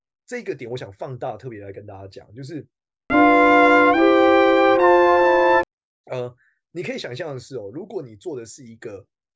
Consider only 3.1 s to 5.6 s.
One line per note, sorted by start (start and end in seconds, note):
3.10 3.93 D4
3.10 3.96 F4
3.10 3.98 B4
3.10 3.92 F5
3.92 4.77 E4
3.92 4.81 G4
3.92 5.63 C5
3.92 4.77 G5
4.77 5.62 F4
4.77 5.21 F4
4.77 5.63 A5
5.21 5.63 E4